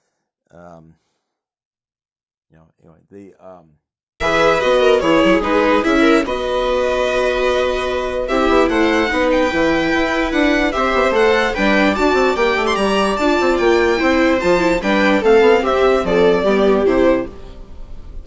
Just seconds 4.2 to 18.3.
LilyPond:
<<
  \new Staff \with { instrumentName = "violin" } { \time 4/4 \tempo 4 = 147 e''4 dis''4 cis''4 b'4 | e''4 dis''2.~ | dis''2 e''4 fis''4~ | fis''8 g''2~ g''8 fis''4 |
e''4 fis''4 g''4 a''4 | g''8. c'''16 ais''4 a''4 g''4~ | g''4 a''4 g''4 f''4 | e''4 d''2 c''4 | }
  \new Staff \with { instrumentName = "viola" } { \time 4/4 b'4. ais'8 gis'2~ | gis'8 ais'8 b'2.~ | b'2 g'4 c''4 | b'1 |
c''2 b'4 d''4~ | d''1 | c''2 b'4 a'4 | g'4 a'4 g'2 | }
  \new Staff \with { instrumentName = "viola" } { \time 4/4 gis'4 fis'4 e'4 dis'4 | e'4 fis'2.~ | fis'2 e'2 | dis'4 e'2. |
g'4 a'4 d'4 fis'4 | g'2 f'2 | e'4 f'8 e'8 d'4 c'4~ | c'2 b4 e'4 | }
  \new Staff \with { instrumentName = "bassoon" } { \time 4/4 e4 b4 e8 fis8 gis4 | cis'4 b2.~ | b2 c'8 b8 a4 | b4 e4 e'4 d'4 |
c'8 b16 c'16 a4 g4 d'8 c'8 | ais8 a8 g4 d'8 c'8 ais4 | c'4 f4 g4 a8 b8 | c'4 f4 g4 c4 | }
>>